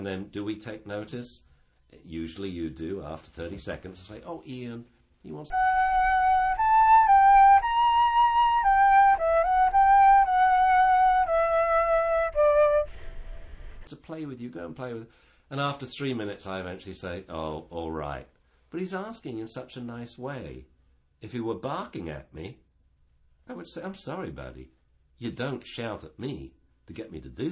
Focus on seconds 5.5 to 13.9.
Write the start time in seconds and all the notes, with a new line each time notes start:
5.50 F#5
6.57 A5
7.07 G5
7.61 A#5
8.63 G5
9.18 E5
9.43 F#5
9.72 G5
10.25 F#5
11.26 E5
12.34 D5